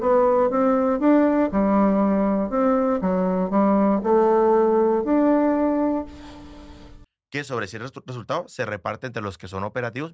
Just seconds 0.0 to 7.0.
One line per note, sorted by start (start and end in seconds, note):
0.00 0.50 B3
0.50 0.99 C4
0.99 1.50 D4
1.51 2.49 G3
2.49 3.00 C4
3.01 3.50 F#3
3.50 4.00 G3
4.03 5.04 A3
5.04 6.04 D4